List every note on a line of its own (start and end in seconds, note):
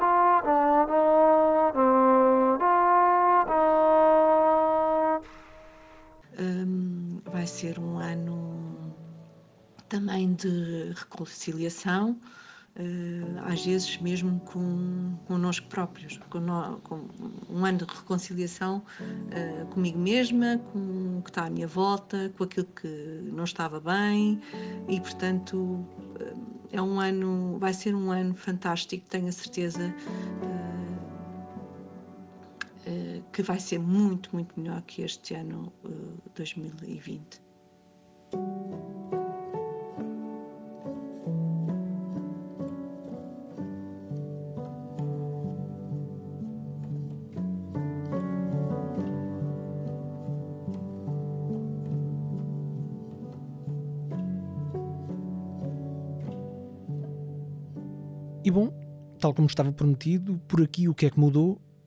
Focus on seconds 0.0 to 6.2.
0.00 0.43 F4
0.44 0.87 D4
0.87 1.74 D#4
1.74 2.59 C4
2.59 3.46 F4
3.48 5.22 D#4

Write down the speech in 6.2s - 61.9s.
um, vai ser um ano também de reconciliação, uh, às vezes mesmo com connosco próprios, com, no, com um ano de reconciliação uh, comigo mesma, com o que está à minha volta, com aquilo que não estava bem. E, portanto, uh, é um ano, vai ser um ano fantástico, tenho a certeza que vai ser muito, muito melhor que este ano uh, 2020. E bom, tal como estava prometido, por aqui o que é que mudou?